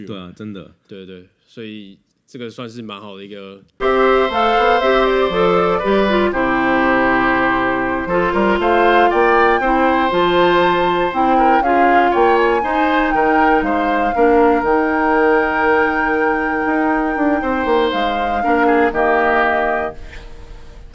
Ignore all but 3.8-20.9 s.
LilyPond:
<<
  \new Staff \with { instrumentName = "flute" } { \time 4/4 \tempo 4 = 119 e''4 f''4 e''8 d''4.~ | d''4 c''2.~ | c''4. f''4 g''4.~ | g''8 a''2 g''4 f''8~ |
f''8 g''8 gis''4. g''4 f''8~ | f''4. g''2~ g''8~ | g''1 | f''2 dis''2 | }
  \new Staff \with { instrumentName = "oboe" } { \time 4/4 c''1 | b'4 g'2.~ | g'8 a'8 ais'8 c''4 d''4 c''8~ | c''2. ais'8 gis'8~ |
gis'8 cis''4 c''4 ais'4 c''8~ | c''8 ais'2.~ ais'8~ | ais'2. c''4~ | c''4 ais'8 gis'8 g'2 | }
  \new Staff \with { instrumentName = "clarinet" } { \time 4/4 g'4 a'4 g'4 a'4 | g'8 f'8 e'2.~ | e'8 f'2. e'8~ | e'8 f'2 e'4 f'8~ |
f'4. dis'2~ dis'8~ | dis'8 d'4 dis'2~ dis'8~ | dis'1~ | dis'4 d'4 ais2 | }
  \new Staff \with { instrumentName = "bassoon" } { \time 4/4 c'4 a8 b8 c'4 f4 | g4 c2.~ | c8 f8 g8 a4 ais4 c'8~ | c'8 f2 c'4 cis'8~ |
cis'8 ais4 dis'4 dis4 gis8~ | gis8 ais4 dis2~ dis8~ | dis4. dis'4 d'8 c'8 ais8 | gis4 ais4 dis2 | }
>>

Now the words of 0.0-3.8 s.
对啊，真的，对对，所以这个算是蛮好的一个